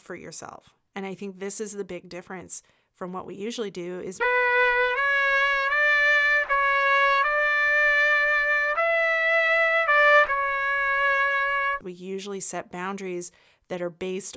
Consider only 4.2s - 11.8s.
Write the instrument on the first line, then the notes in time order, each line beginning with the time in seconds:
trumpet
4.20 B4
4.95 C#5
5.69 D5
6.48 C#5
7.23 D5
8.76 E5
9.87 D5
10.27 C#5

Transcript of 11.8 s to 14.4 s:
we usually set boundaries that are based